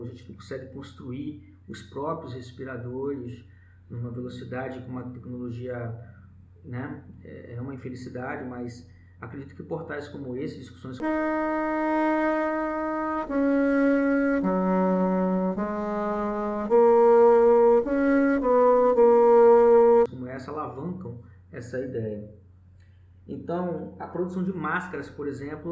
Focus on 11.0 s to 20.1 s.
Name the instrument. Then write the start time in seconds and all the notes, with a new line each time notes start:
bassoon
11.00 D#4
13.28 C#4
14.42 F#3
15.55 G#3
16.69 A#3
17.84 C#4
18.40 B3
18.95 A#3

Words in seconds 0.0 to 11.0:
a gente não consegue construir os próprios respiradores numa velocidade com uma tecnologia, né, é, é uma infelicidade, mas acredito que portais como esse, discussões